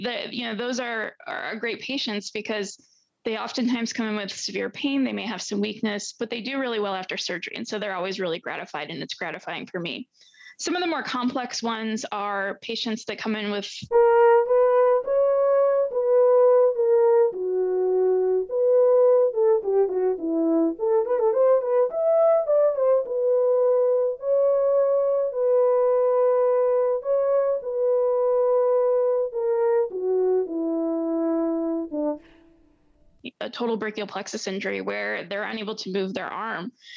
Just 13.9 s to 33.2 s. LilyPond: \new Staff \with { instrumentName = "horn" } { \time 4/4 \tempo 4 = 105 ais'4 b'4 cis''4. b'8~ | b'4 ais'4 fis'2 | b'4. a'8 g'8 fis'8 e'4 | a'8 b'16 a'16 c''8 b'8 e''4 d''8 c''8 |
b'2 cis''2 | b'2. cis''4 | b'2. ais'4 | fis'4 e'2~ e'8 d'8 | }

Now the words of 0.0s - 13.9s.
That you know, those are are great patients because they oftentimes come in with severe pain. They may have some weakness, but they do really well after surgery, and so they're always really gratified, and it's gratifying for me. Some of the more complex ones are patients that come in with